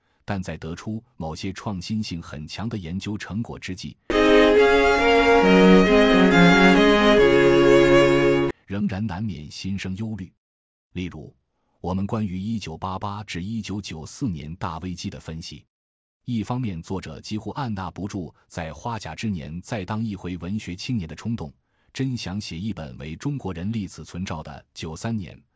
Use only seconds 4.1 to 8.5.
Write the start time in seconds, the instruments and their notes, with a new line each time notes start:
4.10 cello C4, viola D#4, violin G#4 D#5
4.55 viola C#4, cello C#4, violin F5
4.98 cello A#3, violin A#4
5.42 cello F#3, violin D#5
5.85 cello G#3, viola C4, violin G#4
6.12 cello F#3
6.29 cello F3, viola C#4, violin F5
6.52 cello F#3
6.75 cello G#3, violin D#5
6.97 viola C4
7.17 cello C#3, viola F4, violin C#5